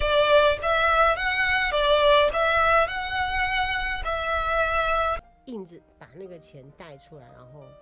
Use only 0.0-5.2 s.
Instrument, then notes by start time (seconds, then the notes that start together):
violin
0.00 D5
0.62 E5
1.16 F#5
1.71 D5
2.33 E5
2.87 F#5
4.05 E5